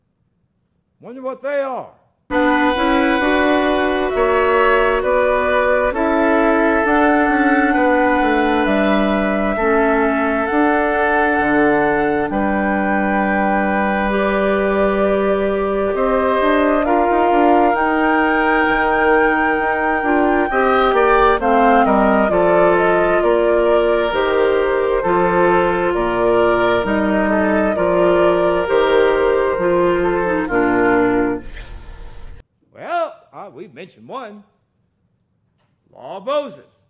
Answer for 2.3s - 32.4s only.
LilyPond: <<
  \new Staff \with { instrumentName = "flute" } { \time 4/4 \tempo 4 = 66 fis''2 e''4 d''4 | e''4 fis''2 e''4~ | e''4 fis''2 g''4~ | g''4 d''2 dis''4 |
f''4 g''2.~ | g''4 f''8 dis''8 d''8 dis''8 d''4 | c''2 d''4 dis''4 | d''4 c''2 ais'4 | }
  \new Staff \with { instrumentName = "oboe" } { \time 4/4 b'2 cis''4 b'4 | a'2 b'2 | a'2. b'4~ | b'2. c''4 |
ais'1 | dis''8 d''8 c''8 ais'8 a'4 ais'4~ | ais'4 a'4 ais'4. a'8 | ais'2~ ais'8 a'8 f'4 | }
  \new Staff \with { instrumentName = "clarinet" } { \time 4/4 d'8 e'8 fis'2. | e'4 d'2. | cis'4 d'2.~ | d'4 g'2. |
f'4 dis'2~ dis'8 f'8 | g'4 c'4 f'2 | g'4 f'2 dis'4 | f'4 g'4 f'8. dis'16 d'4 | }
  \new Staff \with { instrumentName = "bassoon" } { \time 4/4 b8 cis'8 d'4 ais4 b4 | cis'4 d'8 cis'8 b8 a8 g4 | a4 d'4 d4 g4~ | g2. c'8 d'8~ |
d'16 dis'16 d'8 dis'4 dis4 dis'8 d'8 | c'8 ais8 a8 g8 f4 ais4 | dis4 f4 ais,4 g4 | f4 dis4 f4 ais,4 | }
>>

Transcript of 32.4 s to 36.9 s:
Well, uh, we mentioned one. Law of Moses.